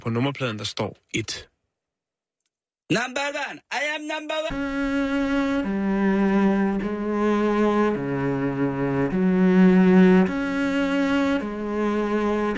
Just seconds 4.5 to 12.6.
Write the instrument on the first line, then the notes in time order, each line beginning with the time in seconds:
cello
4.50 C#4
5.63 G3
6.82 G#3
7.95 C#3
9.11 F#3
10.27 C#4
11.40 G#3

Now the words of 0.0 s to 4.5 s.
på nummerpladen der står et. Number one! I am number